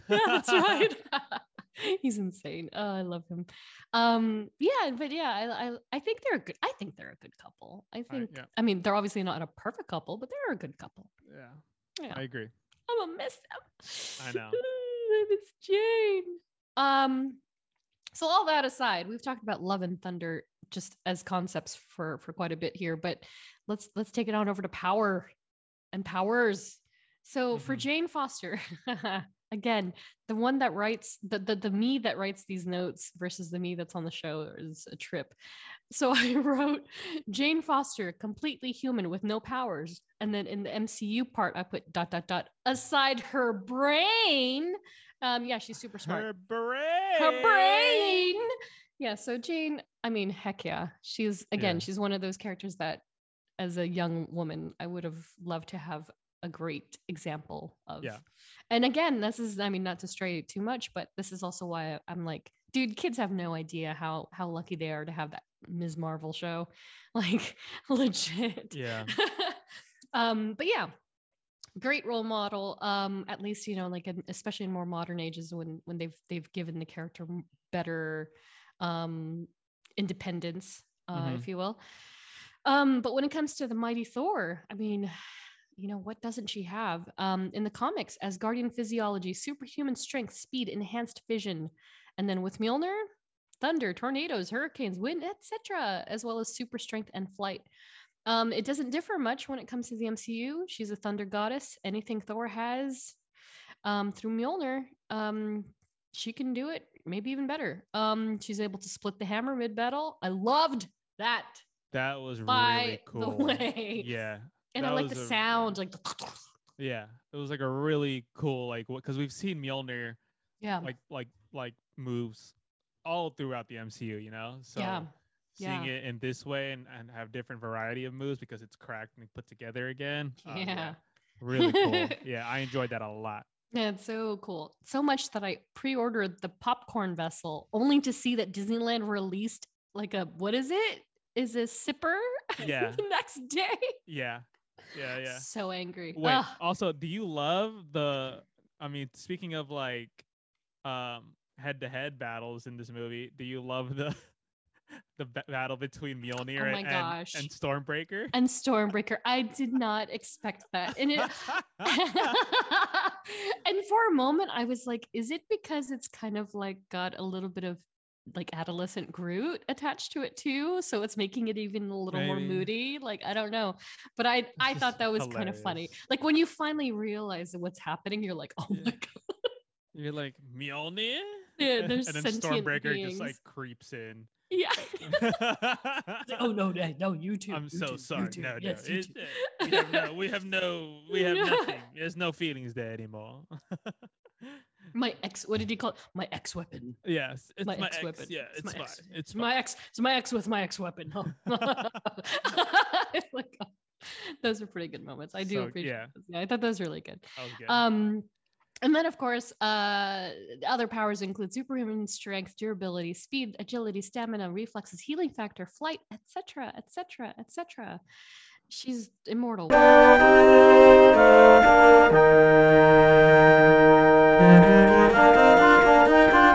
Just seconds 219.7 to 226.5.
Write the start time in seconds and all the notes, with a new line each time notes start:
219.70 B3 D4 D5 G5
220.18 C4 D#4 G4
220.44 C5
221.13 A3 C5 F5
221.62 A#3 D4 A#4
222.10 D#3 D#4 G5
224.38 F3
224.64 G3
224.88 G#3
225.10 A#3 D4 F5
225.35 C4 D#4
225.57 D4 F4
225.82 A#3 D4
226.05 D#4 G5
226.31 D4 F4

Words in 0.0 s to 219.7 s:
yeah, that's right. he's insane. Oh, I love him. Um, yeah, but yeah, I, I I think they're a good. I think they're a good couple. I think. yeah. I mean, they're obviously not a perfect couple, but they're a good couple. Yeah, Yeah. I agree. I'm gonna miss them. I know. it's Jane. Um, so all that aside, we've talked about love and thunder just as concepts for for quite a bit here, but let's let's take it on over to power and powers. So for Mhm. Jane Foster, again, the one that writes the, the the me that writes these notes versus the me that's on the show is a trip. So I wrote Jane Foster, completely human with no powers. And then in the MCU part, I put dot dot dot aside her brain. Um, yeah, she's super smart. Her brain. Her brain. Yeah, so Jane, I mean, heck yeah. She's again, Yeah. she's one of those characters that as a young woman, I would have loved to have a great example of Yeah. and again this is i mean not to stray too much but this is also why i'm like dude kids have no idea how how lucky they are to have that ms marvel show like legit Yeah. um but yeah great role model um at least you know like in, especially in more modern ages when when they've they've given the character better um independence uh Mhm. if you will um but when it comes to the mighty thor i mean you know what doesn't she have um in the comics Asgardian physiology superhuman strength speed enhanced vision and then with mjolnir thunder tornadoes hurricanes wind etc as well as super strength and flight um, it doesn't differ much when it comes to the MCU. She's a thunder goddess. Anything Thor has um, through Mjolnir, um, she can do it, maybe even better. Um, she's able to split the hammer mid battle. I loved that. That was By really the cool. way. Yeah. And I like the a- sound, like Yeah. It was like a really cool, like, because we've seen Mjolnir yeah, like like like moves all throughout the MCU, you know. So yeah, seeing yeah. it in this way and, and have different variety of moves because it's cracked and put together again. uh, yeah. really cool. yeah, I enjoyed that a lot. Yeah, it's so cool. So much that I pre-ordered the popcorn vessel only to see that Disneyland released like a what is it? Is a sipper Yeah. the next day. Yeah. Yeah, yeah. So angry. Wait, Ugh. also, do you love the I mean, speaking of like um head-to-head battles in this movie, do you love the the ba- battle between Mjolnir Oh my and, gosh. and Stormbreaker? and Stormbreaker. I did not expect that. And it and for a moment I was like, is it because it's kind of like got a little bit of like adolescent Groot attached to it too? So it's making it even a little more moody. Like I don't know. But I I thought that was kind of funny. Like when you finally realize what's happening, you're like, oh Yeah. my god. You're like Mjolnir? Yeah, there's and then Stormbreaker beings. just like creeps in. Yeah. oh no, no, no, you too. I'm you so too, sorry. No, no. Yes, it- uh, we have no we have no we have nothing. There's no feelings there anymore. My ex, what did he call it? My ex weapon. yes. It's My my, ex weapon. Yeah, It's it's, my fine. ex- It's fine. my ex. It's my ex with my ex weapon. like, those are pretty good moments. I do So, appreciate. yeah. those. Yeah, I thought those were really good. Good. Um, and then of course, uh, other powers include superhuman strength, durability, speed, agility, stamina, reflexes, healing factor, flight, etc., etc., etc. She's immortal.